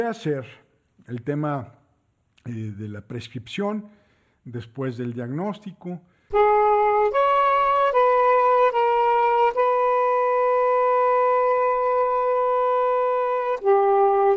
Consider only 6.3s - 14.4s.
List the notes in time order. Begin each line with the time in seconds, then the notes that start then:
6.32 G#4
7.11 C#5
7.92 B4
8.71 A#4
9.54 B4
13.60 G4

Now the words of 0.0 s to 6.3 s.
hacer? El tema eh, de la prescripción después del diagnóstico,